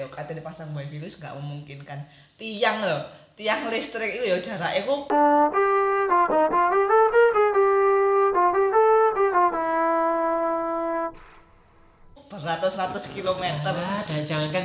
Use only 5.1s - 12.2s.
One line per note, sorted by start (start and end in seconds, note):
5.10 5.50 D4
5.53 6.09 G4
6.09 6.29 F4
6.30 6.51 D#4
6.51 6.71 F4
6.71 6.89 G4
6.89 7.09 A4
7.12 7.32 A#4
7.34 7.53 G#4
7.53 8.33 G4
8.33 8.53 F4
8.53 8.72 G4
8.72 9.12 A4
9.15 9.33 G4
9.33 9.53 F4
9.53 11.14 E4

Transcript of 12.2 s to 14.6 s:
beratus-ratus kilometer. Ah, dan jangankan